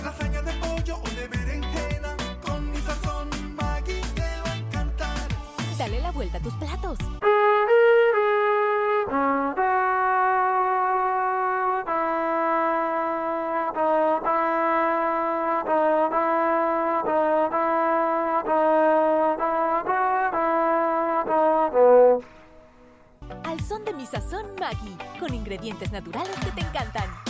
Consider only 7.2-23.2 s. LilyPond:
\new Staff \with { instrumentName = "trombone" } { \time 4/4 \tempo 4 = 128 gis'4 ais'4 gis'2 | cis'4 fis'2.~ | fis'2 e'2~ | e'2 dis'4 e'4~ |
e'2 dis'4 e'4~ | e'4 dis'4 e'2 | dis'2 e'4 fis'4 | e'2 dis'4 b4 | }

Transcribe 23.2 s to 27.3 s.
al son de mi sazón Maggi, con ingredientes naturales que te encantan.